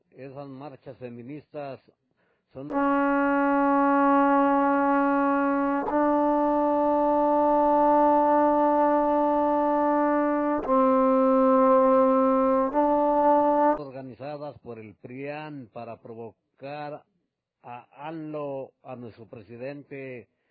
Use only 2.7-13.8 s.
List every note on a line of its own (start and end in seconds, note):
2.70 5.86 C#4
5.89 10.63 D4
10.63 12.71 C4
12.71 13.77 D4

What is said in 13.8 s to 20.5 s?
organizadas por el PRIAN para provocar a ANLO, a nuestro presidente,